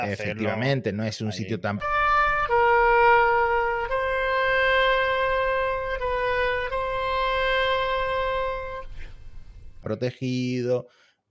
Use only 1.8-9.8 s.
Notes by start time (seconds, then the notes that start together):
1.80 D5
2.49 A#4
3.89 C5
5.99 B4
6.70 C5